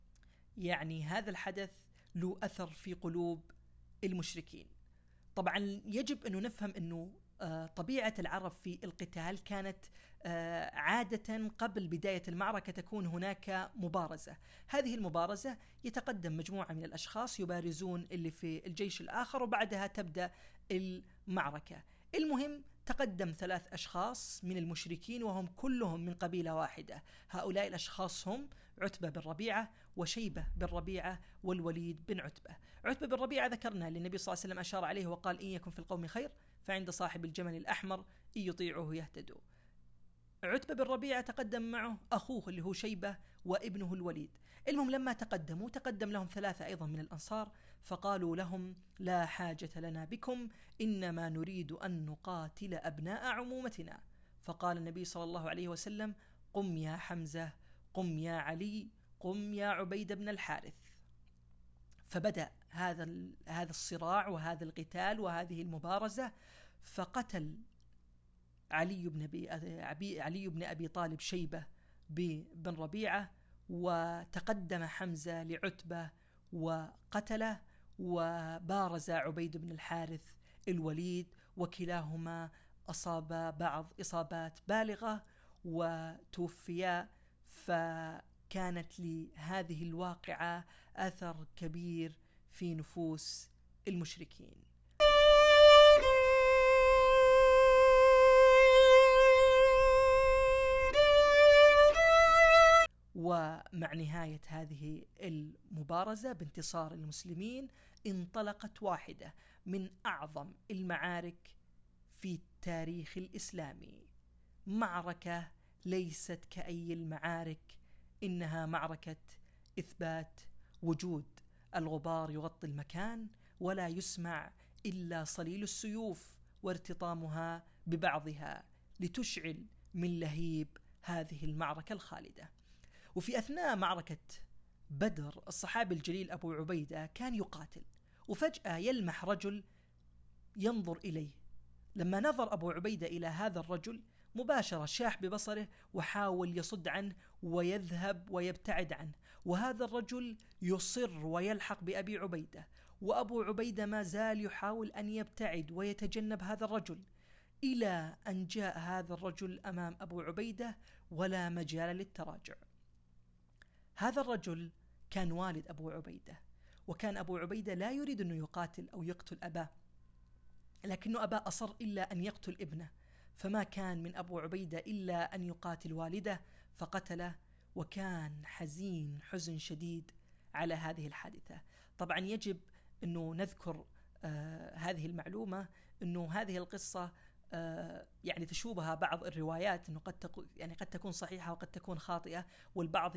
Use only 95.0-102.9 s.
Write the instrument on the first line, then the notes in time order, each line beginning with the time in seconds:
violin
95.00 D5
96.01 C5
100.93 D5
101.94 E5